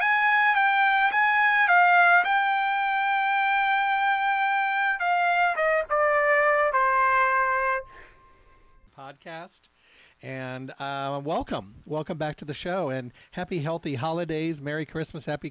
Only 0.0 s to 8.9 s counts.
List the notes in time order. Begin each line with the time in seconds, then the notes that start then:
0.00 G#5
0.55 G5
1.11 G#5
1.67 F5
2.24 G5
4.99 F5
5.56 D#5
5.89 D5
6.72 C5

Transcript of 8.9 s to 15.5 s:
podcast. And uh, welcome, welcome back to the show, and happy, healthy holidays, Merry Christmas, Happy